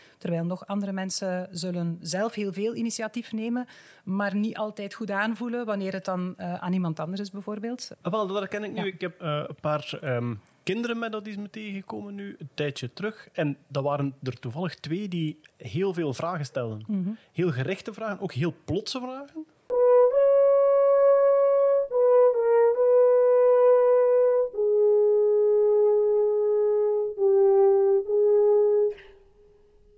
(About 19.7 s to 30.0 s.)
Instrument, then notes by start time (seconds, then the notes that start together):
horn
19.70 B4
20.11 C#5
21.90 B4
22.34 A#4
22.74 B4
24.53 G#4
27.17 G4
28.05 G#4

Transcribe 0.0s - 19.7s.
Terwijl nog andere mensen zullen zelf heel veel initiatief nemen, maar niet altijd goed aanvoelen wanneer het dan eh, aan iemand anders is, bijvoorbeeld. Ah, Wel, dat herken ik nu. Ja. Ik heb een paar ehm, kinderen met autisme tegengekomen nu, een tijdje terug. En dat waren er toevallig twee die heel veel vragen stelden. Mhm. Heel gerichte vragen, ook heel plotse vragen.